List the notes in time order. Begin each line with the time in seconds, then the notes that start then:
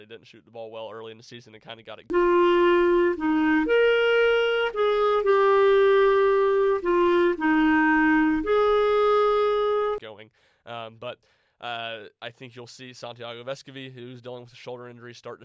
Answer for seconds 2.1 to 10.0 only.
2.10 F4
3.16 D#4
3.66 A#4
4.74 G#4
5.23 G4
6.82 F4
7.37 D#4
8.43 G#4